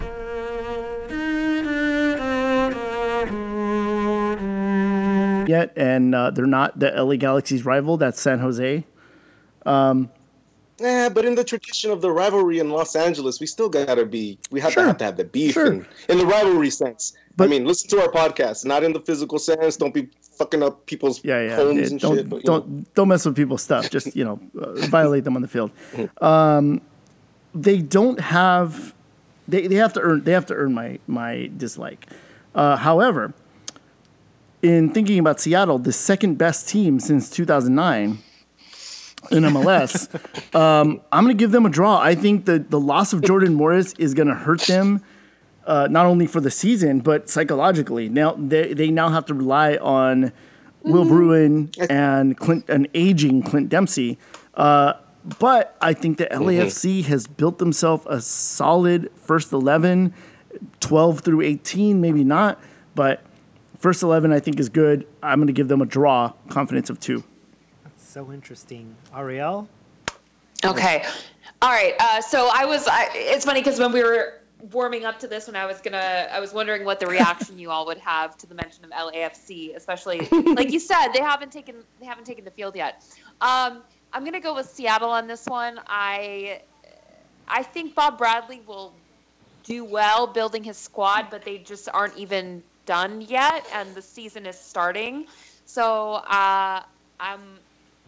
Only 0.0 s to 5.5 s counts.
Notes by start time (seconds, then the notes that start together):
0.00 A#3
1.09 D#4
1.64 D4
2.18 C4
2.72 A#3
3.29 G#3
4.37 G3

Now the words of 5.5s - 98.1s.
yet, and uh, they're not the LA Galaxy's rival. That's San Jose. Yeah, but in the tradition of the rivalry in Los Angeles, we still got to be, we have Sure. to have to have the beef Sure. in, in the rivalry sense. But- I mean, listen to our podcast, not in the physical sense. Don't be fucking up people's Yeah, yeah. homes yeah, and don't shit. But, don't don't mess with people's stuff. Just you know, uh, violate them on the field. Um, they don't have. They, they have to earn. They have to earn my my dislike. Uh, however, in thinking about Seattle, the second best team since 2009 in MLS, um, I'm going to give them a draw. I think that the loss of Jordan Morris is going to hurt them uh, not only for the season but psychologically. Now they they now have to rely on Will Bruin and Clint, an aging Clint Dempsey. Uh, but I think the LAFC has built themselves a solid first 11, 12 through 18, maybe not, but first 11 I think is good. I'm going to give them a draw, confidence of two. So interesting. Ariel? Okay. All right. Uh, so I was. I, it's funny because when we were warming up to this when I was gonna I was wondering what the reaction you all would have to the mention of LAFC, especially like you said, they haven't taken they haven't taken the field yet. Um, I'm gonna go with Seattle on this one. I I think Bob Bradley will do well building his squad, but they just aren't even done yet, and the season is starting. So uh, I'm